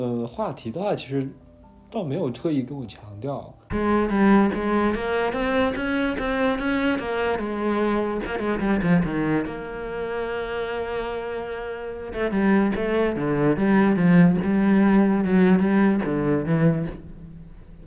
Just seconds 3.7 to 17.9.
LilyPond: \new Staff \with { instrumentName = "cello" } { \time 4/4 \tempo 4 = 146 gis4 g4 gis4 ais4 | c'4 cis'4 c'4 cis'4 | ais4 gis2 ais8 gis8 | g8 f8 dis4 ais2~ |
ais1~ | ais8 a8 g4 a4 d4 | g4 f4 g2 | fis4 g4 d4 e4 | }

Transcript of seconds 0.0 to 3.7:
呃，话题的话，其实倒没有特意跟我强调。